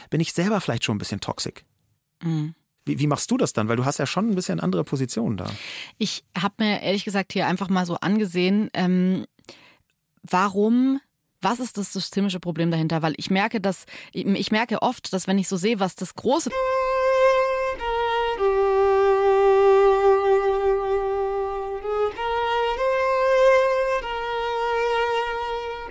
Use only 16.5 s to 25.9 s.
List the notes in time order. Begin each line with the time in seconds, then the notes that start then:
16.50 C5
17.78 A#4
18.37 G4
21.81 G#4
22.16 A#4
22.77 C5
24.01 A#4